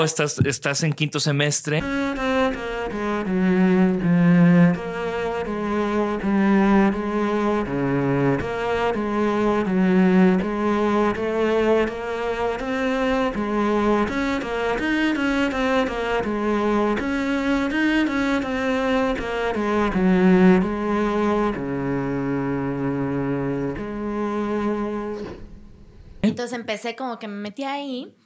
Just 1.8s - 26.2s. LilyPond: \new Staff \with { instrumentName = "cello" } { \time 4/4 \tempo 4 = 82 cis'8 c'8 ais8 gis8 fis4 f4 | ais4 gis4 g4 gis4 | cis4 ais8. gis4 fis4 gis16~ | gis8. a4 ais4 c'4 gis16~ |
gis8. cis'8 ais8 dis'8 cis'8 c'8 ais8 gis16~ | gis8. cis'4 dis'8 cis'8 c'4 ais16~ | ais16 gis8 fis4 gis4~ gis16 cis4~ | cis2 gis2 | }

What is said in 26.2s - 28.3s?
Entonces empecé como que me metí ahí.